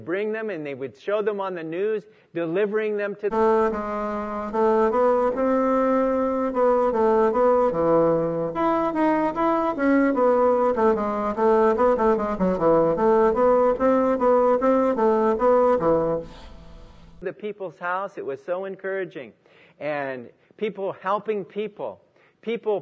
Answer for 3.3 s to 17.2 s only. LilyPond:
\new Staff \with { instrumentName = "bassoon" } { \time 4/4 \tempo 4 = 149 a4 gis2 a4 | b4 c'2. | b4 a4 b4 e4~ | e4 e'4 dis'4 e'4 |
cis'4 b4. a8 gis4 | a4 b8 a8 gis8 fis8 e4 | a4 b4 c'4 b4 | c'4 a4 b4 e4 | }